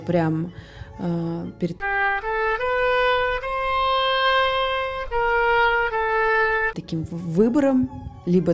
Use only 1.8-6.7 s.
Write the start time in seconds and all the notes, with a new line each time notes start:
1.80 G4
2.22 A4
2.58 B4
3.41 C5
5.10 A#4
5.91 A4